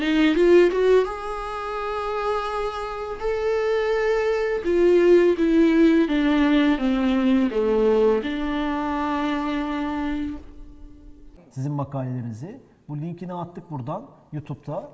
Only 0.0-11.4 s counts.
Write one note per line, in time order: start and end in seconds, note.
0.00 0.35 D#4
0.35 0.70 F4
0.70 1.05 F#4
1.05 3.19 G#4
3.19 4.62 A4
4.64 5.36 F4
5.37 6.08 E4
6.08 6.78 D4
6.78 7.49 C4
7.50 8.21 A3
8.22 10.37 D4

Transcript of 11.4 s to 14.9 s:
Sizin makalelerinizi. Bu linkini attık buradan YouTube'da.